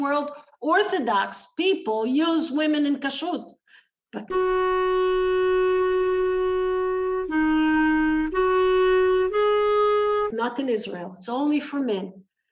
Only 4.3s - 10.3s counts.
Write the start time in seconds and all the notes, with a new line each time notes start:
4.30 F#4
7.28 D#4
8.32 F#4
9.30 G#4